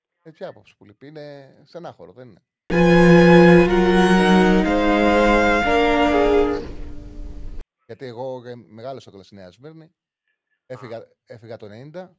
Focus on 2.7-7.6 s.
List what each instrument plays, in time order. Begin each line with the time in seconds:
2.70 cello F3, viola F4, violin B4 G#5
3.66 cello F#3, violin A#4 F#5
4.17 viola D#4
4.64 cello G#3, violin C5 F5
5.63 cello A#3, viola D4, violin A#4
6.11 violin G#4